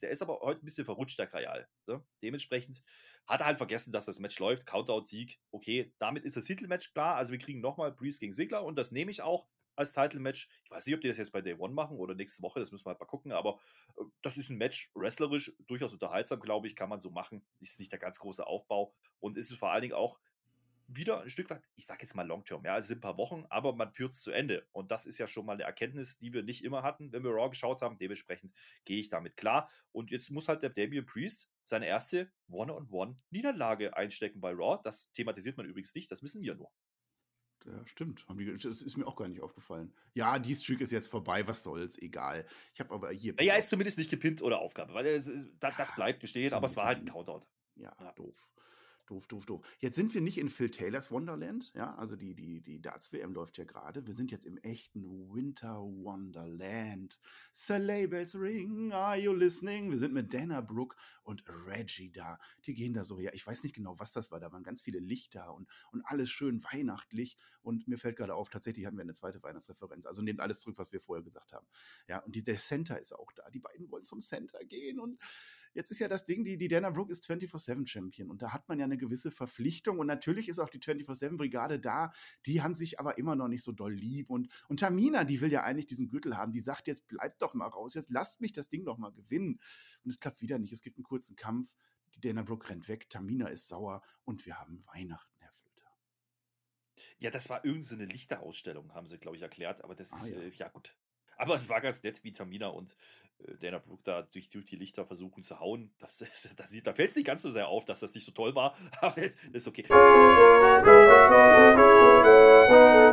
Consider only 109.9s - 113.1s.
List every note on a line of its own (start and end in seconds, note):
109.90 110.13 C#4
109.90 110.61 F4
109.90 110.36 G#4
109.90 110.83 C#5
110.13 110.36 C4
110.36 110.82 A#3
110.36 110.84 A#4
110.61 110.84 F#4
110.84 111.08 G#3
110.84 111.07 G#4
110.84 111.04 B4
110.84 111.30 E5
111.04 111.27 A#3
111.04 111.75 F#4
111.04 111.27 C#5
111.27 111.51 B3
111.27 111.53 B4
111.27 111.77 D#5
111.53 111.77 C4
111.53 111.75 A4
111.75 112.00 C#4
111.75 112.68 E4
111.75 112.22 G#4
111.75 112.23 C#5
112.01 112.23 B3
112.23 112.68 A3
112.23 112.68 C#5
112.23 113.13 F#5
112.68 113.13 B3
112.68 113.13 D#4
112.68 112.91 B4
112.91 113.13 A4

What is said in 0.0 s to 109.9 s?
Der ist aber heute ein bisschen verrutscht, der Kajal. Ne? Dementsprechend hat er halt vergessen, dass das Match läuft. Countout-Sieg. Okay, damit ist das Titelmatch klar. Also wir kriegen nochmal Priest gegen Sigler. Und das nehme ich auch als Title-Match. Ich weiß nicht, ob die das jetzt bei Day One machen oder nächste Woche, das müssen wir halt mal gucken, aber äh, das ist ein Match, wrestlerisch, durchaus unterhaltsam, glaube ich, kann man so machen. Ist nicht der ganz große Aufbau und ist es vor allen Dingen auch wieder ein Stück weit, ich sage jetzt mal Long-Term, ja, es sind ein paar Wochen, aber man führt es zu Ende. Und das ist ja schon mal eine Erkenntnis, die wir nicht immer hatten, wenn wir Raw geschaut haben. Dementsprechend gehe ich damit klar. Und jetzt muss halt der Damien Priest seine erste One-on-One-Niederlage einstecken bei Raw. Das thematisiert man übrigens nicht, das wissen wir nur. Ja, stimmt. Das ist mir auch gar nicht aufgefallen. Ja, die Streak ist jetzt vorbei, was soll's, egal. Ich habe aber hier. Ja, ist zumindest nicht gepinnt oder Aufgabe, weil es, das, bleibt bestehen, aber es war halt ein Countout. Ja, ja, doof. Doof, doof, doof. Jetzt sind wir nicht in Phil Taylors Wonderland, ja, also die, die, die Darts-WM läuft ja gerade. Wir sind jetzt im echten Winter Wonderland. Sleigh Bells Ring, are you listening? Wir sind mit Dana Brooke und Reggie da. Die gehen da so her. Ich weiß nicht genau, was das war. Da waren ganz viele Lichter und, und alles schön weihnachtlich. Und mir fällt gerade auf, tatsächlich hatten wir eine zweite Weihnachtsreferenz. Also nehmt alles zurück, was wir vorher gesagt haben. Ja, und die, der Center ist auch da. Die beiden wollen zum Center gehen. Und jetzt ist ja das Ding, die, die Dana Brooke ist 24-7-Champion. Und da hat man ja eine gewisse Verpflichtung. Und natürlich ist auch die 24-7-Brigade da. Die haben sich aber immer noch nicht so doll lieb. Und, und Tamina, die will ja eigentlich diesen Gürtel haben. Die sagt jetzt, bleibt doch mal raus. Jetzt lasst mich das Ding doch mal gewinnen. Und es klappt wieder nicht. Es gibt einen kurzen Kampf. Die Dana Brooke rennt weg. Tamina ist sauer. Und wir haben Weihnachten, Herr Flöter. Ja, das war irgendeine so Lichterausstellung, haben sie, glaube ich, erklärt. Aber das ah, ist, ja. Äh, ja gut. Aber es war ganz nett, wie Tamina und äh, Dana Brooke da durch, durch die Lichter versuchen zu hauen. Das, das, da fällt es nicht ganz so sehr auf, dass das nicht so toll war. Aber das ist okay.